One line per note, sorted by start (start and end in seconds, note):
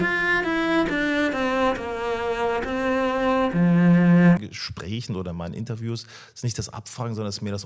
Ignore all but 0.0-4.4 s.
0.00 0.43 F4
0.43 0.87 E4
0.89 1.32 D4
1.32 1.75 C4
1.75 2.62 A#3
2.64 3.51 C4
3.53 4.37 F3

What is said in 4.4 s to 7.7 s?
Gesprächen oder in meinen Interviews, es ist nicht das Abfragen, sondern es ist mehr das